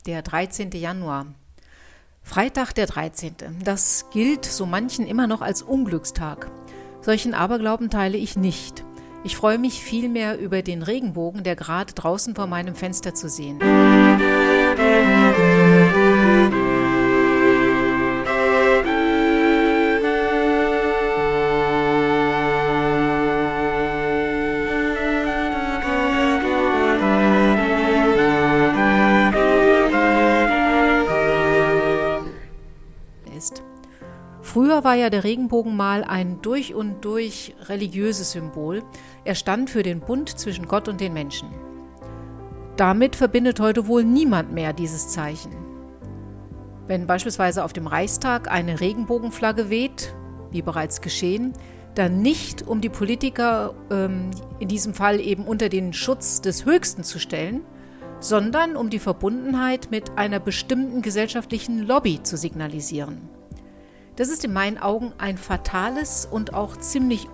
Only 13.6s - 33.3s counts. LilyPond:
<<
  \new Staff \with { instrumentName = "trumpet" } { \time 4/4 \tempo 4 = 103 g'4 d''4 e''4 d''4~ | d''4 c''2. | e''4 g''2 fis''4~ | fis''1~ |
fis''2.~ fis''8 e''8 | fis''2. e''4~ | e''4 fis''4 g''4 dis''4 | f''2 dis''2 | }
  \new Staff \with { instrumentName = "violin" } { \time 4/4 d'4 g'4 c''2 | b'4 g'2. | c''4 a'2.~ | a'1~ |
a'1~ | a'4 cis''4 fis'4 b'4 | a'2 b'4 g'4 | c''4 ais'2. | }
  \new Staff \with { instrumentName = "viola" } { \time 4/4 b4 d'4 c'4 a'4 | g'8 f'8 e'2. | g'4 e'2 d'4~ | d'1~ |
d'1~ | d'4 cis'4 d'2 | cis'4 d'2 dis'4~ | dis'4 d'4 g'2 | }
  \new Staff \with { instrumentName = "cello" } { \time 4/4 g4 b4 a8 g8 f4 | g4 c2. | c'4 cis'2 d'4~ | d'4 d2.~ |
d2. d'4~ | d'8 cis'8 b8 ais8 b8 a8 g4 | a4 d4 g4 c'8 ais8 | gis4 ais4 dis2 | }
>>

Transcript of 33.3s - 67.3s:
ist. Früher war ja der Regenbogen mal ein durch und durch religiöses Symbol. Er stand für den Bund zwischen Gott und den Menschen. Damit verbindet heute wohl niemand mehr dieses Zeichen. Wenn beispielsweise auf dem Reichstag eine Regenbogenflagge weht, wie bereits geschehen, dann nicht, um die Politiker ähm, in diesem Fall eben unter den Schutz des Höchsten zu stellen, sondern um die Verbundenheit mit einer bestimmten gesellschaftlichen Lobby zu signalisieren. Das ist in meinen Augen ein fatales und auch ziemlich